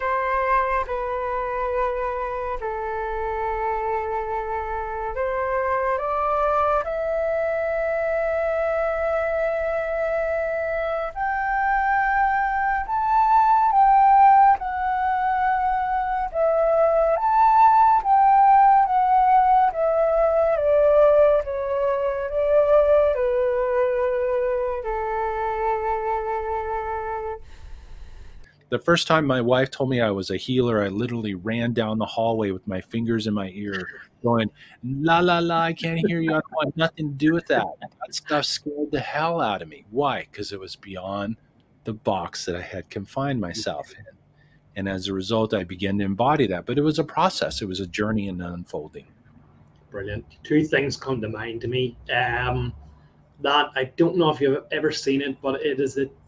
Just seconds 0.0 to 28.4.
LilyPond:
\new Staff \with { instrumentName = "flute" } { \time 4/4 \tempo 4 = 70 c''4 b'2 a'4~ | a'2 c''4 d''4 | e''1~ | e''4 g''2 a''4 |
g''4 fis''2 e''4 | a''4 g''4 fis''4 e''4 | d''4 cis''4 d''4 b'4~ | b'4 a'2. | }